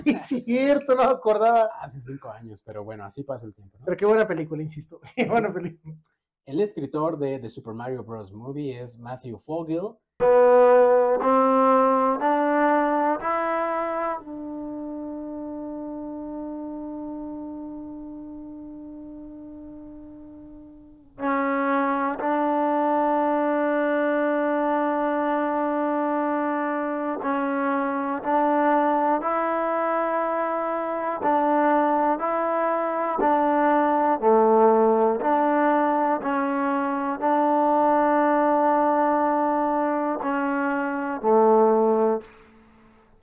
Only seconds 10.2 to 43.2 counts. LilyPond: \new Staff \with { instrumentName = "trombone" } { \time 4/4 \tempo 4 = 60 b4 c'4 d'4 e'4 | d'1~ | d'2. cis'4 | d'1~ |
d'4 cis'4 d'4 e'4~ | e'4 d'4 e'4 d'4 | a4 d'4 cis'4 d'4~ | d'2 cis'4 a4 | }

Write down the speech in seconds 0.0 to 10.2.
Sí, es cierto, no me acordaba. Hace cinco años, pero bueno, así pasa el tiempo. ¿no? Pero qué buena película, insisto. Qué buena película. El escritor de The Super Mario Bros. Movie es Matthew Fogel.